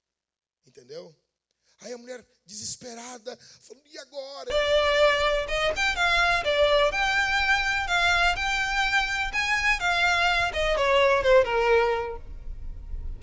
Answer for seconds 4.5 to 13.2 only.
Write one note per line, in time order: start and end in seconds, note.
4.50 5.46 D5
5.48 5.72 D#5
5.75 5.95 G5
5.95 6.43 F5
6.44 6.91 D5
6.91 7.87 G5
7.87 8.35 F5
8.36 9.32 G5
9.32 9.80 G#5
9.80 10.52 F5
10.53 10.77 D#5
10.77 11.23 C#5
11.23 11.44 C5
11.44 12.16 A#4